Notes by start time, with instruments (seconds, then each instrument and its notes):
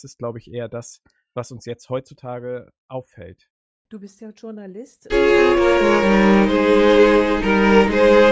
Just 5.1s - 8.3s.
5.10 cello C#4, viola F4, violin G#4 C#5
5.34 cello C4
5.57 cello A#3, violin A#4
5.80 cello G#3
6.02 cello G3, viola D#4
6.46 cello G#3, violin G#4 C5
7.42 cello G3, violin A#4
7.87 cello G#3, violin G#4 C5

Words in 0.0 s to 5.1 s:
ist, glaube ich, eher das, was uns jetzt heutzutage auffällt. Du bist ja Journalist,